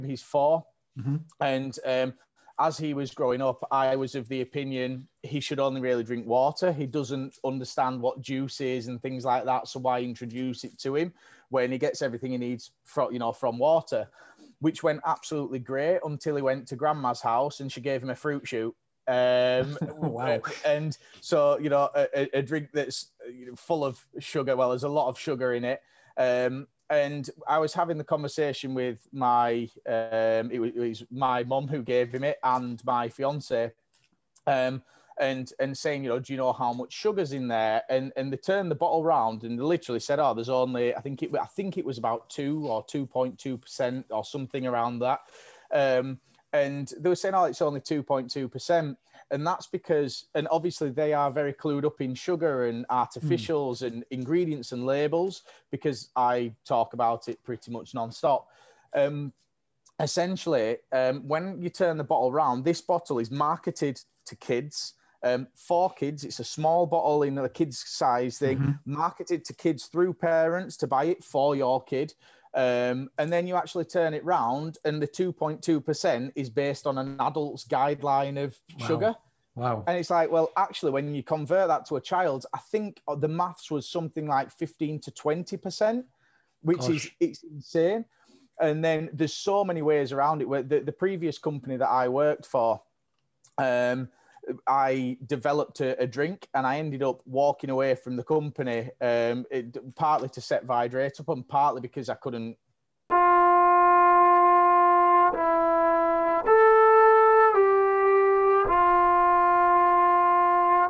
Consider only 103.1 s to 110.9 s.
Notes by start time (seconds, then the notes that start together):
103.10 F4
105.33 E4
106.46 A4
107.54 G4
108.67 F4